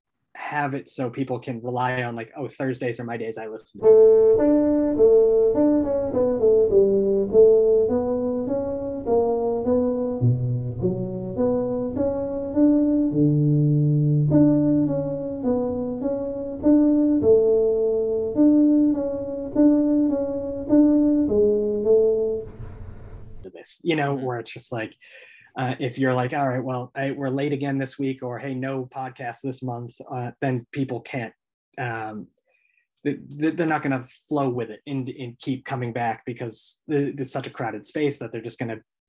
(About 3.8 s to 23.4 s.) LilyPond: \new Staff \with { instrumentName = "tuba" } { \time 4/4 \tempo 4 = 103 a4 d'4 a4 d'8 cis'8 | b8 a8 g4 a4 b4 | cis'4 ais4 b4 b,4 | fis4 b4 cis'4 d'4 |
d2 d'4 cis'4 | b4 cis'4 d'4 a4~ | a4 d'4 cis'4 d'4 | cis'4 d'4 gis4 a4 | }